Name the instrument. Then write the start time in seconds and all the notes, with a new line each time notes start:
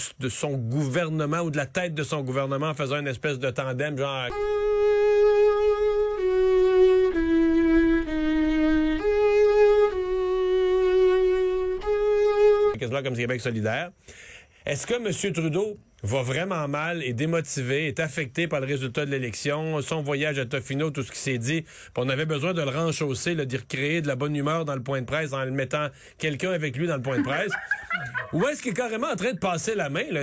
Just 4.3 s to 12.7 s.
viola
4.30 G#4
6.17 F#4
7.13 E4
8.05 D#4
8.99 G#4
9.90 F#4
11.82 G#4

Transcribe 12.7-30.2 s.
quasiment comme Québec solidaire? Est-ce que M. Trudeau va vraiment mal, est démotivé, est affecté par le résultat de l'élection, son voyage à Tofino, tout ce qui s'est dit, on avait besoin de le renchausser, de recréer de la bonne humeur dans le point de presse en le mettant quelqu'un avec lui dans le point de presse? Ou est-ce qu'il est carrément en train de passer la main, là?